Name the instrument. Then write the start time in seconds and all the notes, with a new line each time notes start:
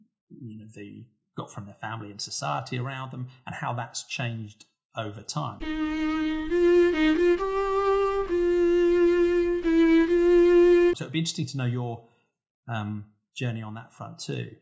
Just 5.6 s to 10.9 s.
viola
5.62 D#4
6.50 F4
6.93 D#4
7.16 F4
7.37 G4
8.29 F4
9.64 E4
10.08 F4